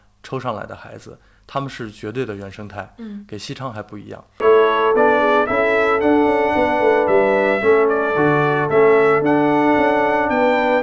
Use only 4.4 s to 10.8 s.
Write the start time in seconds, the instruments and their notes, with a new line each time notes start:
4.40 tuba A3, trombone E4, horn A4, trumpet C#5
4.94 tuba B3, trombone D4, trumpet D5
5.19 horn G#4
5.46 tuba C#4, trombone E4, horn A4, trumpet E5
6.00 trombone D4, tuba D4, trumpet F#5
6.25 tuba C#4
6.55 tuba B3, horn B4
6.80 tuba A3
7.07 tuba G3, trumpet E5
7.60 tuba A3, trombone C#4, horn A4
7.89 trumpet D5
8.15 tuba D3, trombone F#4
8.69 tuba A3, trombone C#4, trumpet E5
9.21 tuba D4, trombone D4, trumpet F#5
9.77 tuba C#4
10.29 tuba B3, horn B4, trumpet G5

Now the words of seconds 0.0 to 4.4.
抽上来的孩子，他们是绝对的原生态，嗯，给西昌还不一样。